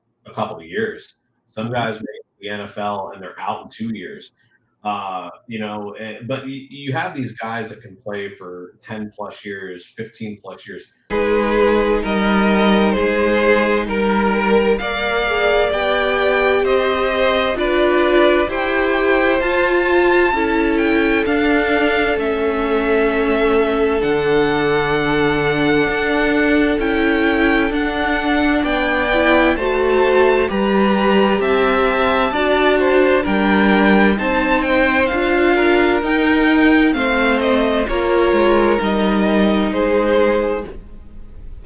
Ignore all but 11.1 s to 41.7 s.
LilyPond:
<<
  \new Staff \with { instrumentName = "violin" } { \time 4/4 \tempo 4 = 65 b'4 dis''4 c''4 ais'4 | f''4 g''4 dis''4 d''4 | g''4 a''4. g''8 f''4 | e''2 fis''2~ |
fis''4 g''4 fis''4 g''4 | a''4 ais''4 a''2 | g''4 a''8 g''8 f''4 g''4 | f''8 dis''8 cis''4 dis''4 c''4 | }
  \new Staff \with { instrumentName = "violin" } { \time 4/4 gis'4 ais'4 gis'4 ais'4 | d''2 c''4 b'4 | c''2 a'2~ | a'1~ |
a'2. d''4 | c''4 b'4 e''4 d''8 c''8 | ais'4 c''4. ais'4. | c''4 ais'2 gis'4 | }
  \new Staff \with { instrumentName = "viola" } { \time 4/4 dis'1 | ais'8 gis'8 g'2 f'4 | g'4 f'4 e'4 d'4 | cis'2 d'2~ |
d'4 e'4 d'4. e'8 | fis'4 g'2 fis'4 | d'4 dis'4 f'4 dis'4 | c'4 f'4 dis'2 | }
  \new Staff \with { instrumentName = "cello" } { \time 4/4 gis4 g4 gis4 g4 | ais4 b4 c'4 d'4 | e'4 f'4 cis'4 d'4 | a2 d2 |
d'4 cis'4 d'4 b4 | a4 g4 c'4 d'4 | g4 c'4 d'4 dis'4 | a4 ais8 gis8 g4 gis4 | }
>>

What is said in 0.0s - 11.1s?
a couple of years. Some guys make the NFL and they're out in two years. Uh, you know, and, eh, but you, you, have these guys that can play for 10 plus years, 15 plus years,